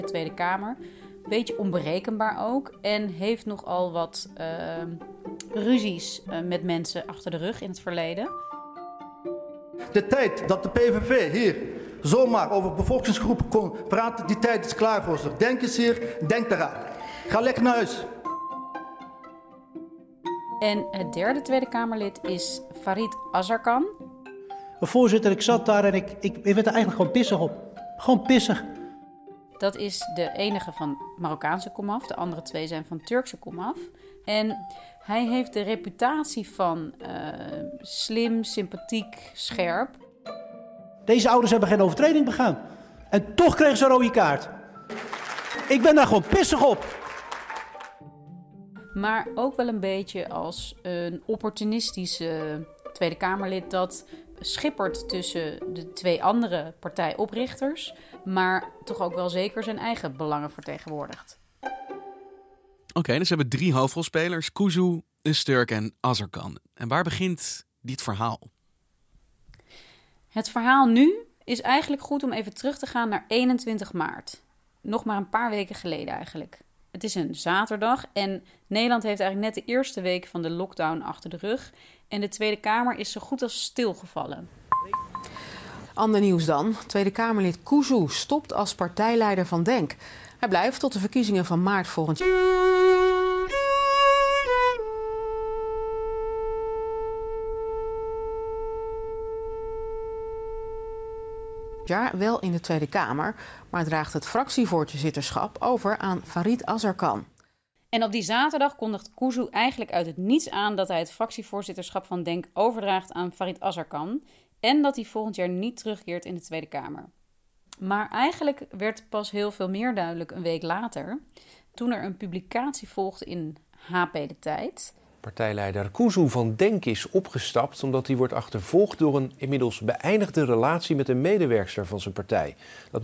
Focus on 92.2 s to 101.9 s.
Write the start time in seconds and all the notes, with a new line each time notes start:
92.20 F#4
93.50 C#5
94.46 B4
94.77 A4